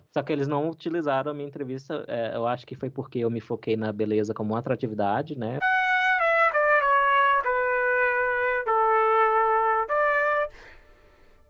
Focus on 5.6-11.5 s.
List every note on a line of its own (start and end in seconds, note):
5.60 6.20 F#5
6.20 6.50 E5
6.53 6.81 D5
6.81 7.42 C#5
7.44 8.66 B4
8.66 9.88 A4
9.88 10.50 D5